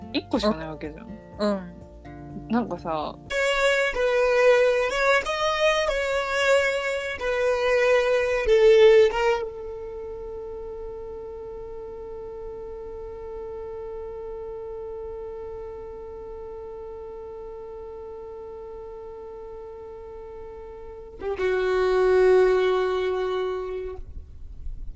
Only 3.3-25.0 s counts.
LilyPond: \new Staff \with { instrumentName = "violin" } { \time 4/4 \tempo 4 = 93 cis''4 b'4. cis''8 dis''4 | cis''2 b'2 | a'4 ais'8 a'2~ a'8~ | a'1~ |
a'1~ | a'1~ | a'2.~ a'8. g'16 | fis'1 | }